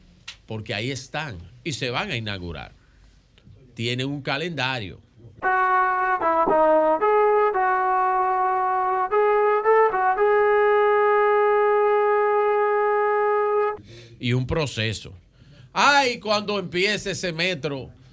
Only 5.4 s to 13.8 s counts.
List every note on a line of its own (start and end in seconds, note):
5.43 6.20 F#4
6.20 6.47 E4
6.49 7.00 D#4
7.00 7.53 G#4
7.53 9.10 F#4
9.10 9.63 G#4
9.63 9.90 A4
9.91 10.16 F#4
10.16 13.75 G#4